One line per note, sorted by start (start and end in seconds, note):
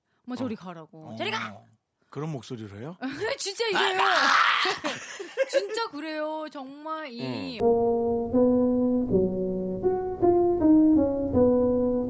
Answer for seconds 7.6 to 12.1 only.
7.60 8.32 A#3
8.32 9.07 B3
9.10 9.83 F#3
9.83 10.20 F#4
10.21 10.59 F4
10.60 10.95 D#4
10.95 11.33 C#4
11.33 12.08 B3